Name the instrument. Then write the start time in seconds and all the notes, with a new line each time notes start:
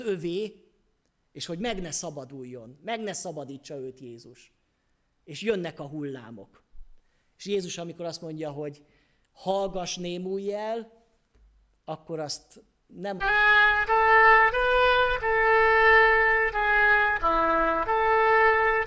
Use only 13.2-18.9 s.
oboe
13.20 G#4
13.87 A4
14.52 B4
15.21 A4
16.52 G#4
17.21 E4
17.86 A4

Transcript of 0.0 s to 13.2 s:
övé, és hogy meg ne szabaduljon, meg ne szabadítsa őt Jézus. És jönnek a hullámok. És Jézus, amikor azt mondja, hogy hallgass, némulj el, akkor azt nem